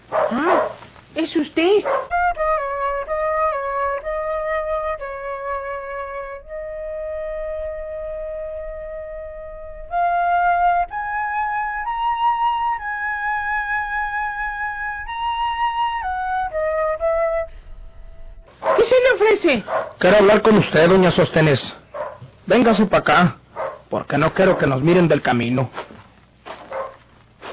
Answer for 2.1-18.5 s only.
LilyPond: \new Staff \with { instrumentName = "flute" } { \time 4/4 \tempo 4 = 125 f''8 dis''8 cis''4 dis''4 cis''4 | dis''2 cis''2~ | cis''4 dis''2.~ | dis''1~ |
dis''16 f''2 gis''4.~ gis''16~ | gis''16 ais''2 gis''4.~ gis''16~ | gis''2. ais''4~ | ais''4 fis''4 dis''4 e''4 | }